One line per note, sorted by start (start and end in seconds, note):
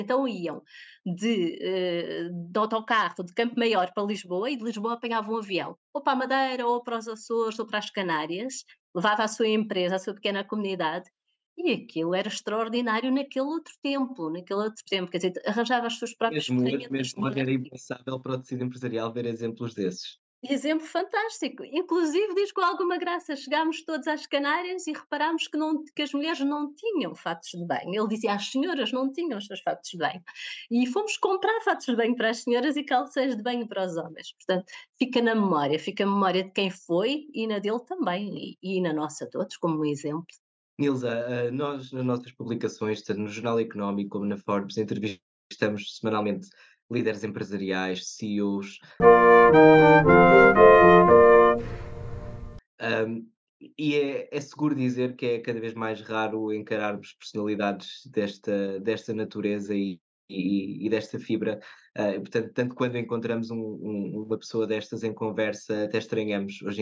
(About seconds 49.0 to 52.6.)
49.00 49.48 A#3
49.00 49.53 F4
49.00 50.02 A#4
49.00 49.52 D5
49.48 50.00 D#3
49.48 49.79 D#4
49.48 50.04 G5
49.79 50.03 D4
50.02 50.30 F3
50.02 50.54 C4
50.02 50.28 A4
50.02 50.54 F5
50.29 50.55 G3
50.29 50.55 A#4
50.54 50.80 A3
50.54 51.57 F4
50.54 50.81 C5
50.54 51.06 D#5
50.80 51.05 F3
50.80 51.06 A4
51.07 51.59 A#3
51.07 51.58 A#4
51.07 51.59 D5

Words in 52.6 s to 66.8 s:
um, e é, é, seguro dizer que é cada vez mais raro encararmos personalidades desta, desta natureza e, e, e desta fibra. Uh, portanto, tanto quando encontramos um, um, uma pessoa destas em conversa, até estranhamos hoje